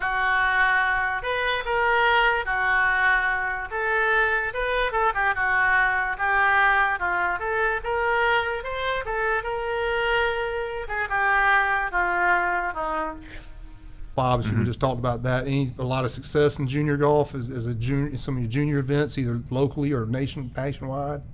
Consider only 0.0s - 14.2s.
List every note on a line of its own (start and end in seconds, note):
0.00 1.22 F#4
1.22 1.63 B4
1.65 2.45 A#4
2.45 3.68 F#4
3.71 4.53 A4
4.53 4.92 B4
4.92 5.12 A4
5.14 5.34 G4
5.34 6.16 F#4
6.18 6.99 G4
6.99 7.39 F4
7.39 7.80 A4
7.83 8.63 A#4
8.63 9.04 C5
9.05 9.43 A4
9.43 10.87 A#4
10.88 11.08 G#4
11.09 11.91 G4
11.91 12.73 F4
12.73 13.15 D#4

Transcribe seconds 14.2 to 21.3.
Obviously, Mm-hmm. we just talked about that. Any a lot of success in junior golf as, as a junior, some of your junior events, either locally or nation nationwide.